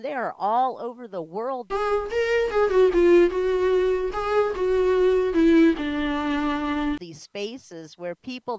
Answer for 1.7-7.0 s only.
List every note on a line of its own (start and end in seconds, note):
1.70 2.09 G#4
2.10 2.51 A#4
2.51 2.70 G#4
2.70 2.90 F#4
2.93 3.30 F4
3.30 4.11 F#4
4.13 4.53 G#4
4.55 5.33 F#4
5.33 5.74 E4
5.77 6.98 D4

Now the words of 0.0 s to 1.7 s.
they are all over the world.